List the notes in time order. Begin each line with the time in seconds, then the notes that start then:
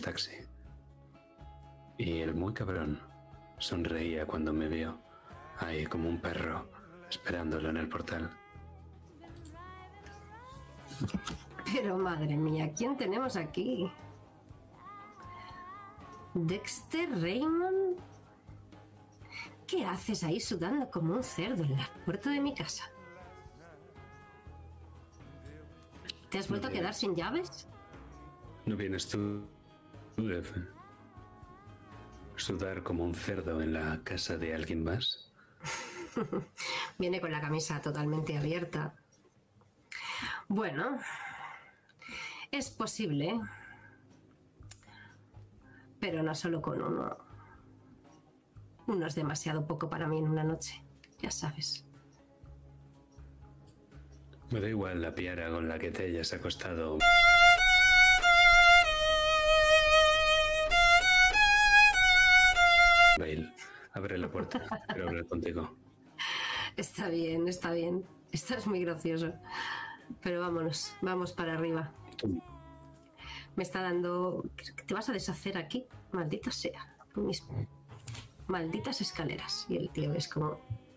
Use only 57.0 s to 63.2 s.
57.00 F5
57.57 F#5
58.22 F5
58.83 D#5
60.70 F5
61.01 F#5
61.33 G#5
61.93 F#5
62.55 F5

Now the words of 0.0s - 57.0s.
taxi. Y el muy cabrón sonreía cuando me vio, ahí como un perro, esperándolo en el portal. Pero madre mía, ¿quién tenemos aquí? Dexter Raymond. ¿Qué haces ahí sudando como un cerdo en la puerta de mi casa? ¿Te has vuelto a quedar sin llaves? ¿No vienes tú, Jeff? ¿Sudar como un cerdo en la casa de alguien más? Viene con la camisa totalmente abierta. Bueno, es posible, pero no solo con uno. Uno es demasiado poco para mí en una noche, ya sabes. Me da igual la piara con la que te hayas acostado,